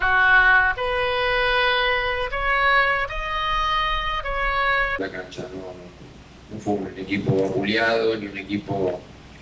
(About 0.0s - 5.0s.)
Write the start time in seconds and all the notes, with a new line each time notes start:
0.00 F#4
0.76 B4
2.31 C#5
3.08 D#5
4.23 C#5